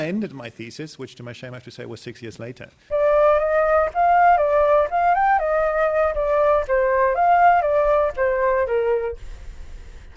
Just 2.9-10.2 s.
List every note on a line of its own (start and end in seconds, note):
2.90 3.39 D5
3.39 3.89 D#5
3.94 4.37 F5
4.37 4.87 D5
4.90 5.14 F5
5.14 5.39 G5
5.39 6.14 D#5
6.14 6.64 D5
6.67 7.15 C5
7.15 7.61 F5
7.61 8.11 D5
8.16 8.66 C5
8.66 9.16 A#4